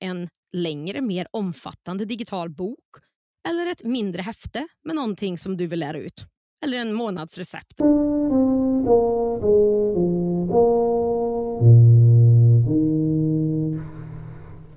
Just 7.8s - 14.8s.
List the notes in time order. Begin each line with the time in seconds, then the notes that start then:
7.80 D4
8.29 C4
8.86 A#3
9.41 G#3
9.94 F3
10.50 A#3
11.59 A#2
12.65 D#3